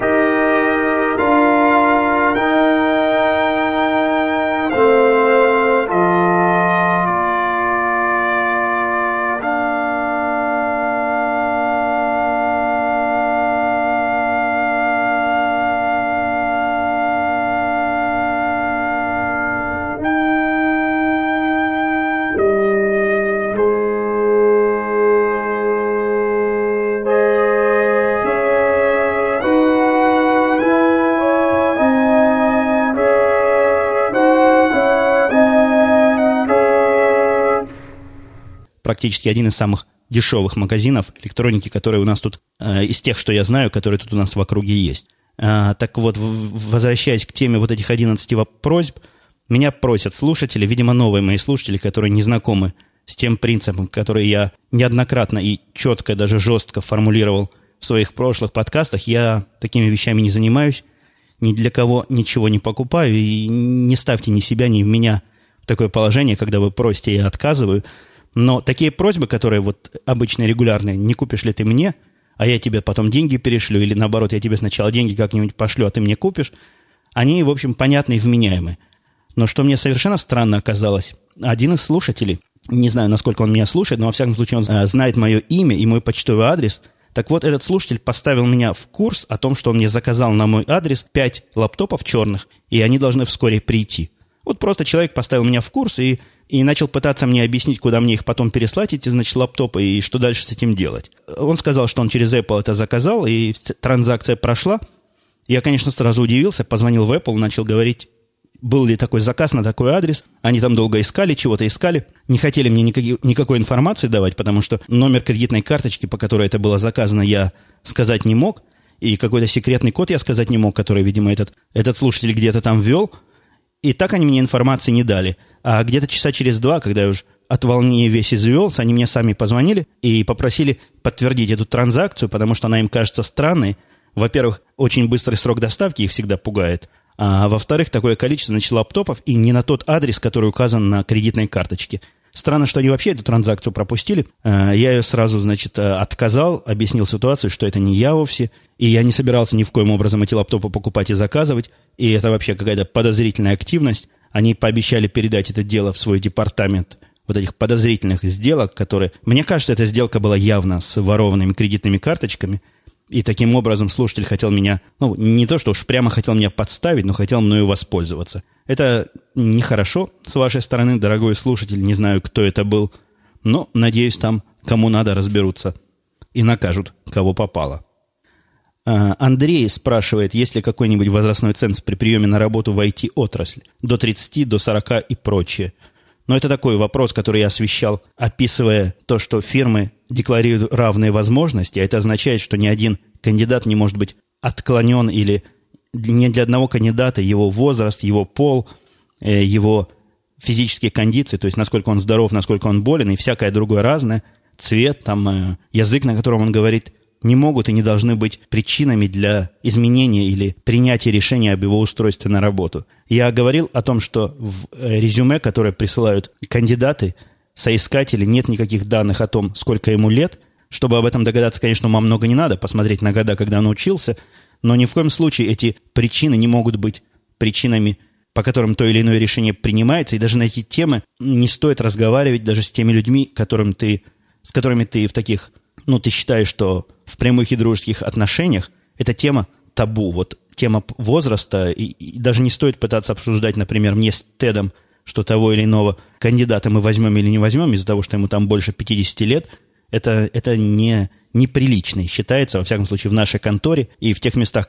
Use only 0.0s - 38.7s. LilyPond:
<<
  \new Staff \with { instrumentName = "trumpet" } { \time 4/4 \tempo 4 = 51 dis''4 f''4 g''2 | f''4 dis''4 d''2 | f''1~ | f''1~ |
f''4 g''2 dis''4 | c''2. dis''4 | e''4 fis''4 gis''2 | e''4 fis''4 gis''8. fis''16 e''4 | }
  \new Staff \with { instrumentName = "horn" } { \time 4/4 ais'1 | c''4 a'4 ais'2~ | ais'1~ | ais'1~ |
ais'1 | gis'2. c''4 | cis''4 b'4. cis''8 dis''4 | cis''4 c''8 cis''8 dis''4 cis''4 | }
  \new Staff \with { instrumentName = "trombone" } { \time 4/4 g'4 f'4 dis'2 | c'4 f'2. | d'1~ | d'1~ |
d'4 dis'2.~ | dis'2. gis'4~ | gis'4 fis'4 e'4 dis'4 | gis'4 fis'8 e'8 dis'4 gis'4 | }
  \new Staff \with { instrumentName = "tuba" } { \time 4/4 dis'4 d'4 dis'2 | a4 f4 ais2~ | ais1~ | ais1~ |
ais4 dis'2 g4 | gis1 | cis'4 dis'4 e'4 c'4 | cis'4 dis'8 cis'8 c'4 cis'4 | }
>>